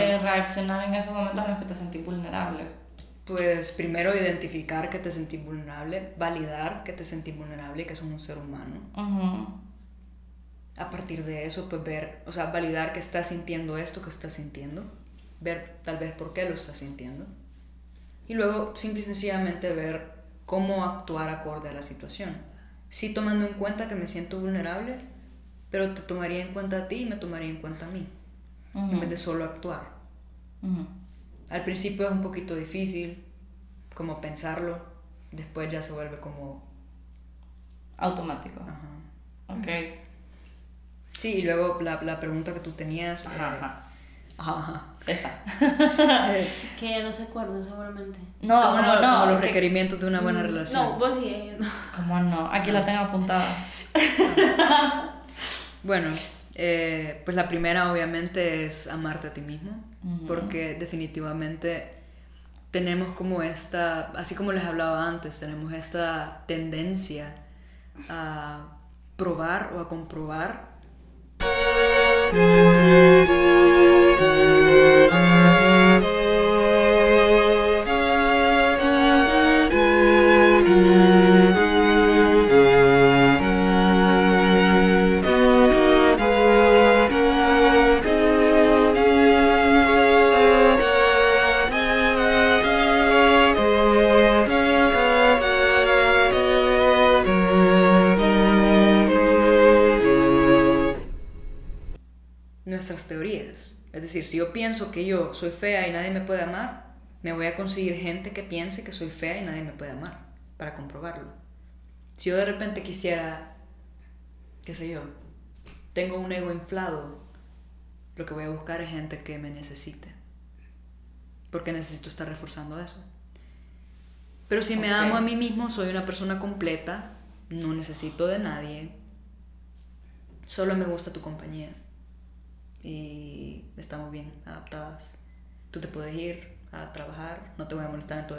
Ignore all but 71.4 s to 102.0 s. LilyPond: <<
  \new Staff \with { instrumentName = "violin" } { \time 4/4 \tempo 4 = 65 fis''4 gis''2 fis''4 | f''4 dis''2 f''4 | fis''4 gis''4 fis''2 | f''4 fis''2 dis''4 |
f''4 fis''4 dis''4 f''4~ | f''4 fis''4 gis''8 fis''8 f''4 | dis''4 f''4 fis''8 f''8 dis''4 | cis''4 dis''4 c''4 cis''4 | }
  \new Staff \with { instrumentName = "violin" } { \time 4/4 cis''4 c''4 cis''4. c''8 | cis''4 c''2 cis''4~ | cis''4 b'4 ais'4 gis'4~ | gis'4 ais'2 fis'4 |
b'4 ais'4 gis'2 | cis''2 dis''4. cis''8 | c''4 cis''2~ cis''8 b'8 | ais'2 gis'2 | }
  \new Staff \with { instrumentName = "viola" } { \time 4/4 ais'4 gis'8 fis'8 f'4 fis'4 | gis'1 | cis'8 dis'8 f'2 dis'4 | cis'2. b8 dis'8 |
gis'4 cis'4 dis'4 cis'4 | gis'4 ais'4 gis'2~ | gis'2 fis'2~ | fis'4 dis'2 e'4 | }
  \new Staff \with { instrumentName = "cello" } { \time 4/4 ais4 f4 ais4 dis4 | f8 fis8 gis2 cis'4 | ais4 gis4 fis4 gis4 | cis4 fis2 b8 ais8 |
gis4 ais4 c'4 cis'4~ | cis'8 c'8 ais4 c'4 cis'4 | gis4 cis'8 b8 ais4 b4 | fis4 g4 gis4 cis4 | }
>>